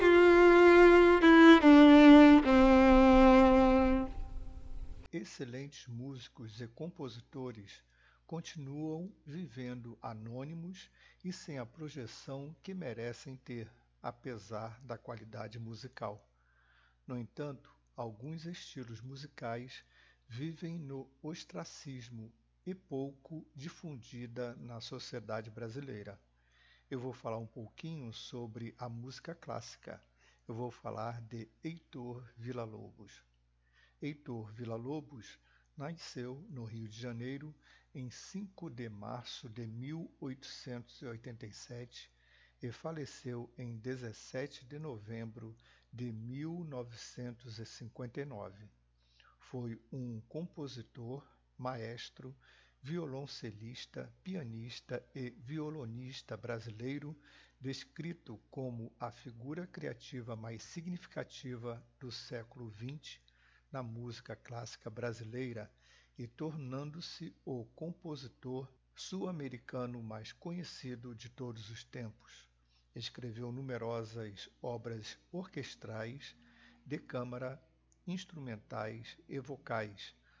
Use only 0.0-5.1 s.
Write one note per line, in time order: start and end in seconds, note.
0.00 1.21 F4
1.21 1.61 E4
1.61 2.42 D4
2.44 4.06 C4